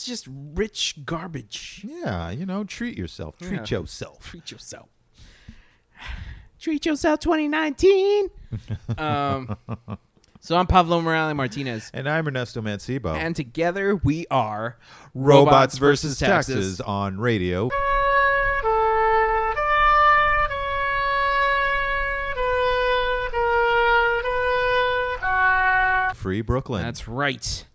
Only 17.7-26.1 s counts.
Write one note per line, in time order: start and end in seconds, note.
17.70 18.62 C#5
18.62 19.55 A4
19.55 20.49 D5
20.49 22.35 C#5
22.35 23.29 B4
23.32 24.23 A#4
24.23 25.17 B4
25.21 26.12 F#4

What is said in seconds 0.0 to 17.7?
just rich garbage. Yeah, you know, treat yourself. Treat Yeah. yourself. Treat yourself. Treat yourself 2019. um, so I'm Pablo Morales Martinez. And I'm Ernesto Mancibo. And together we are Robots versus taxes on Radio